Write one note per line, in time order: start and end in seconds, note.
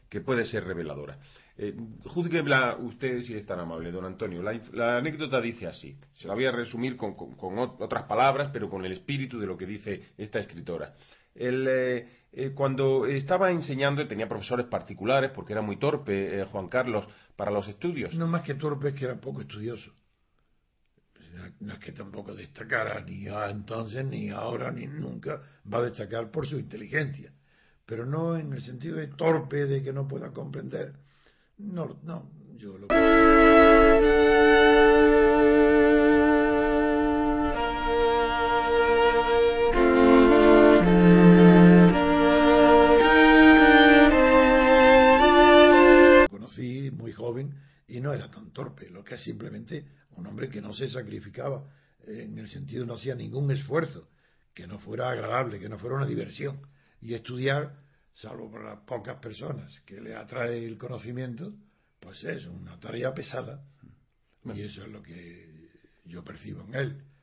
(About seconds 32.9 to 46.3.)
32.90 34.00 C#4
32.90 33.99 E4
32.90 37.55 A4
32.90 33.99 E5
33.99 39.72 D4
33.99 37.53 D4
33.99 35.11 F#5
35.11 42.99 F5
37.53 39.72 A#3
37.53 39.73 A#4
39.73 40.80 A3
39.73 40.29 C4
39.73 40.82 F4
40.29 40.83 D4
40.80 41.89 F3
40.80 41.92 D#4
40.80 41.92 A4
41.90 42.99 A#3
41.90 43.00 D4
41.90 44.10 A#4
42.99 45.18 D#4
42.99 43.56 D#4
42.99 44.08 G5
43.58 44.12 D4
44.10 45.19 C4
44.10 45.19 C5
44.10 46.26 A5
45.19 46.26 D4
45.19 46.26 F4
45.19 45.72 D5
45.72 46.26 C5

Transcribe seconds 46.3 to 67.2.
conocí muy joven y no era tan torpe, lo que es simplemente un hombre que no se sacrificaba, en el sentido no hacía ningún esfuerzo, que no fuera agradable, que no fuera una diversión. Y estudiar, salvo para las pocas personas que le atrae el conocimiento, pues es una tarea pesada. Y eso es lo que yo percibo en él.